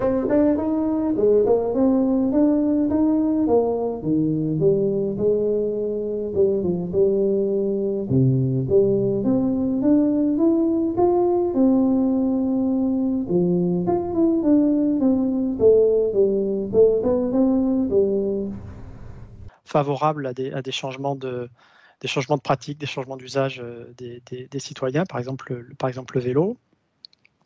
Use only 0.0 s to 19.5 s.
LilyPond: \new Staff \with { instrumentName = "tuba" } { \time 4/4 \tempo 4 = 104 c'8 d'8 dis'4 gis8 ais8 c'4 | d'4 dis'4 ais4 dis4 | g4 gis2 g8 f8 | g2 c4 g4 |
c'4 d'4 e'4 f'4 | c'2. f4 | f'8 e'8 d'4 c'4 a4 | g4 a8 b8 c'4 g4 | }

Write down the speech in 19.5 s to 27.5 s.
favorables à des, changements de, des pratique, des changements d'usage euh, des, citoyens, par exemple, le, vélo.